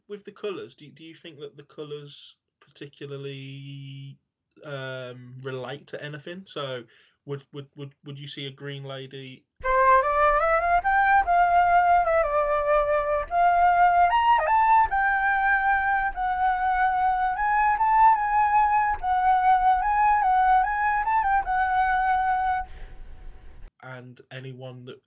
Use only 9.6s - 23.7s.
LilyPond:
\new Staff \with { instrumentName = "flute" } { \time 4/4 \tempo 4 = 147 c''4 d''4 e''8 f''8 g''4 | f''2 e''8 d''4.~ | d''4 f''2 ais''8. dis''16 | a''4 g''2. |
fis''2. gis''4 | a''4 gis''2 fis''4~ | fis''4 gis''4 fis''4 gis''4 | a''8 g''8 fis''2. | }